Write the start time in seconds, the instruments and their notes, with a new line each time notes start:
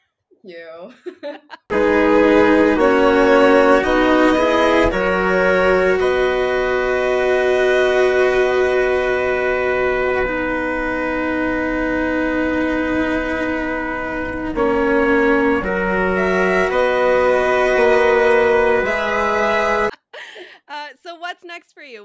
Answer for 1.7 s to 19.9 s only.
1.70 bassoon G#3, cello D#4, trumpet G#4, violin B4
2.76 bassoon A#3, cello C#4, trumpet F#4, violin C#5
3.82 bassoon B3, cello D#4, violin D#5
4.37 cello E4, trumpet G#4
4.90 bassoon F#3, cello F#4, trumpet A#4, violin C#5
5.97 bassoon B3, trumpet B4, violin D#5
10.26 cello D#4, violin F#5
14.54 bassoon A#3, cello C#4, trumpet C#5
15.62 bassoon F#3, cello F#4, trumpet A#4
16.16 violin E5
16.69 bassoon B3, trumpet B4, violin D#5
17.76 bassoon A#3
18.82 bassoon G#3, cello G#4, violin E5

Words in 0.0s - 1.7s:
you.